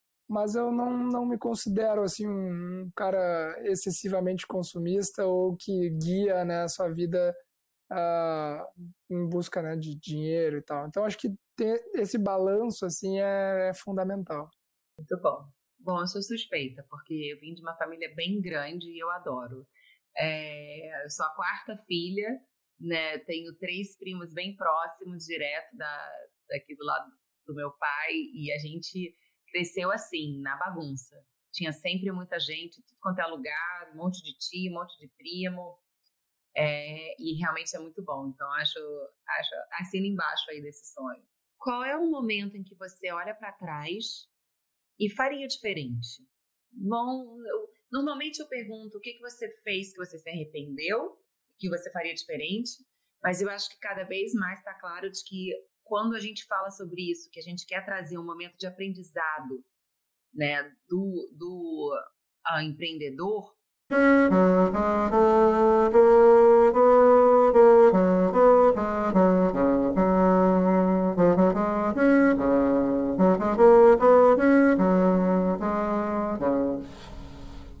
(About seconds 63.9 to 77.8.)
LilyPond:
\new Staff \with { instrumentName = "bassoon" } { \time 4/4 \tempo 4 = 149 cis'4 fis4 gis4 a4~ | a4 ais2 b4~ | b4 ais4 fis4 b4 | gis4 fis4 cis4 fis4~ |
fis2 f8 fis8 gis4 | cis'4 cis2 fis8 gis8 | ais4 b4 cis'4 fis4~ | fis4 gis2 cis4 | }